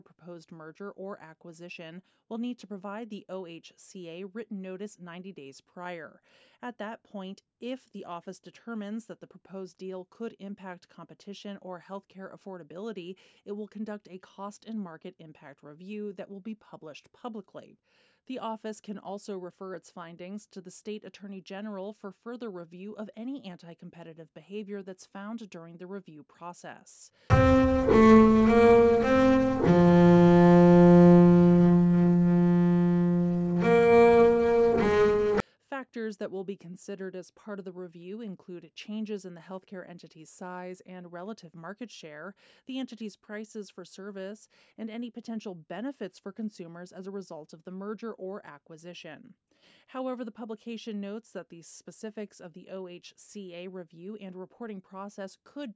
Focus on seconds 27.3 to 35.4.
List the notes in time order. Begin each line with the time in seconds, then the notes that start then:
27.30 C4
27.92 A3
28.48 A#3
29.02 C4
29.66 F3
33.62 A#3
34.81 G#3